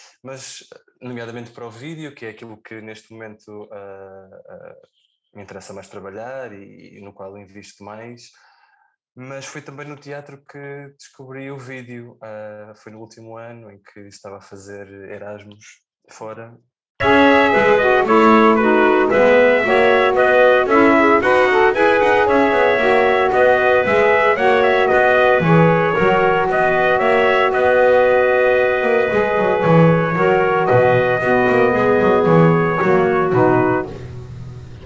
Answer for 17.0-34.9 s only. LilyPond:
<<
  \new Staff \with { instrumentName = "trumpet" } { \time 4/4 \tempo 4 = 114 e''4. dis''8 cis''4 b'4 | e''2 dis''4 e''4 | fis''4 gis''8 fis''8 e''2 | dis''4 e''4 fis''8 e''8 dis''4 |
cis''2 dis''4 e''4 | dis''1 | cis''2 dis''2~ | dis''4 cis''2 b'4 | }
  \new Staff \with { instrumentName = "clarinet" } { \time 4/4 cis''4 b'4 a'4 fis'4 | b'4 cis''4 b'4 a'8 gis'8 | fis'4 b'4 cis''2 | b'2 cis''4 b'4~ |
b'4 ais'4 b'4 cis''4 | b'1~ | b'4 ais'4 b'4 fis'4 | gis'2 fis'2 | }
  \new Staff \with { instrumentName = "saxophone" } { \time 4/4 gis'4. fis'8 e'4 dis'4 | b4 fis'2 e'4 | b'8 a'8 gis'2 fis'4~ | fis'4 gis'4 fis'2 |
gis'4 fis'2.~ | fis'2. gis'4~ | gis'4 fis'2 b4~ | b2 ais4 dis'4 | }
  \new Staff \with { instrumentName = "double bass" } { \time 4/4 cis'4 gis4 a2 | gis4 ais4 b4 cis'4 | dis'4 e'8 dis'8 cis'8 b8 ais4 | b4 gis4 ais4 b4 |
e4 fis4 b4 ais4 | b2~ b8 ais8 gis8 fis8 | e4 fis4 b,4 b8 ais8 | gis8 fis8 e4 fis4 b,4 | }
>>